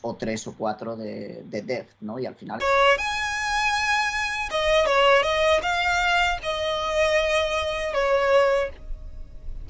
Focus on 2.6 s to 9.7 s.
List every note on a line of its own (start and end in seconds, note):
2.60 2.97 C#5
2.97 4.49 G#5
4.50 4.86 D#5
4.86 5.22 C#5
5.22 5.60 D#5
5.62 6.38 F5
6.42 7.93 D#5
7.93 8.69 C#5